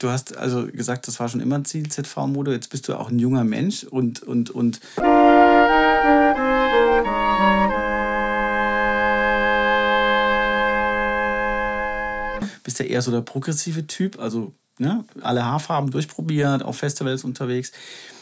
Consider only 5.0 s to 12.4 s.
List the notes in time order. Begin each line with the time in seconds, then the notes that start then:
5.00 D4 F4 A#4 F5
5.66 D#4 G5
6.02 D4
6.34 C4 C5 G#5
6.71 A#3
6.85 G5
7.03 G#3 C#5 A#5
7.37 G3
7.68 G#3 C5 G#5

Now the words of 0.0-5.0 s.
Du hast also gesagt, das war schon immer ein Ziel, ZV-Mode. Jetzt bist du auch ein junger Mensch und, und, und